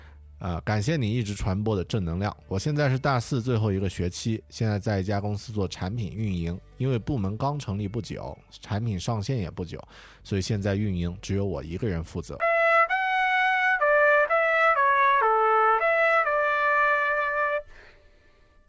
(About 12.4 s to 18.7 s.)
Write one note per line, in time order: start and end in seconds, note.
12.40 12.87 E5
12.89 13.80 F#5
13.80 14.26 D5
14.29 14.75 E5
14.75 15.21 C#5
15.21 15.79 A4
15.79 16.24 E5
16.24 17.65 D5